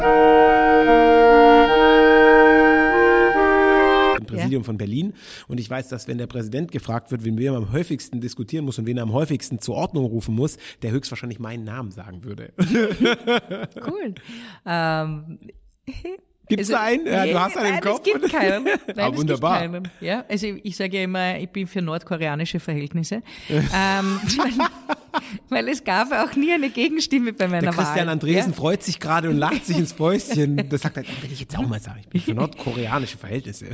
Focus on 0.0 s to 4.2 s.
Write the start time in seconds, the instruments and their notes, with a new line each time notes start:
0.00 bassoon D#3, clarinet D#4, oboe A#4, flute F#5
0.84 bassoon A#3, flute F5
1.26 clarinet D4
1.66 bassoon D#3, clarinet D#4, flute G5
2.89 clarinet F4
3.33 bassoon D#4, clarinet G4
3.77 oboe C5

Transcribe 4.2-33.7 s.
im Präsidium Ja. von Berlin und ich weiß, dass wenn der Präsident gefragt wird, wen wir am häufigsten diskutieren muss und wen er am häufigsten zur Ordnung rufen muss, der höchstwahrscheinlich meinen Namen sagen würde. cool. ähm, Gibt's da einen? Ja, du hast einen im nein, Kopf. Es gibt keinen. Nein, Ah, wunderbar. Keinen. Ja, also ich sage ja immer, ich bin für nordkoreanische Verhältnisse, ähm, weil, weil es gab auch nie eine Gegenstimme bei meiner Der Christian Wahl. Andresen ja? freut sich gerade und lacht sich ins Fäustchen. Das sagt er, will ich jetzt auch mal sagen. Ich bin für nordkoreanische Verhältnisse.